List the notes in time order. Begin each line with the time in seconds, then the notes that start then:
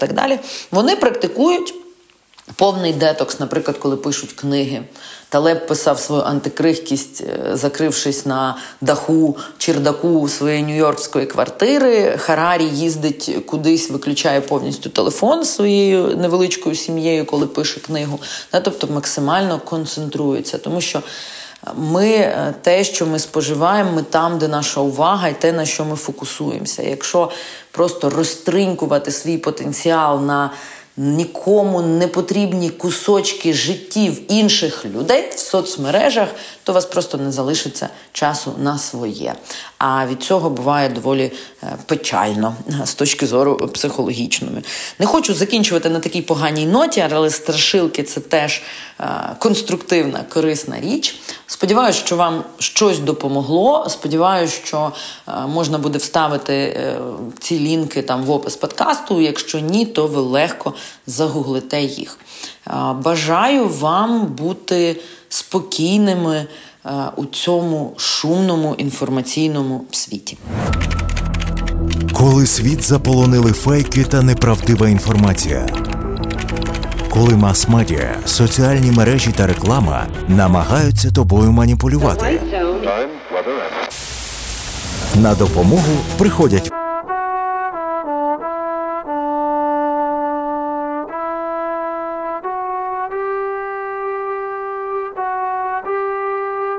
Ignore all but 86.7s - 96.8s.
86.70 E4
87.08 F#4
87.72 E4
88.05 D4
88.40 E4
89.05 D4
91.09 E4
92.43 F#4
93.10 G4
95.16 F#4
95.84 G4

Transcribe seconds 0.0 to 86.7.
так далі. Вони практикують. Повний детокс, наприклад, коли пишуть книги. Талеб писав свою антикрихкість, е, закрившись на даху чердаку своєї нью-йоркської квартири. Харарі їздить кудись, виключає повністю телефон своєю невеличкою сім'єю, коли пише книгу. Тобто максимально концентрується. Тому що Ми е, те, що ми споживаємо, ми там, де наша увага, і те, на що ми фокусуємося. Якщо просто розтринькувати свій потенціал на нікому не потрібні кусочки життів інших людей в соцмережах, то у вас просто не залишиться часу на своє. А від цього буває доволі е, печально з точки зору психологічної. Не хочу закінчувати на такій поганій ноті, але страшилки це теж е, конструктивна, корисна річ. Сподіваюсь, що вам щось допомогло. Сподіваюсь, що е, можна буде вставити ці лінки там в опис подкасту. Якщо ні, то ви легко загуглите їх. Бажаю вам бути спокійними у цьому шумному інформаційному світі. Коли світ заполонили фейки та неправдива інформація. Коли мас-медіа, соціальні мережі та реклама намагаються тобою маніпулювати. На допомогу приходять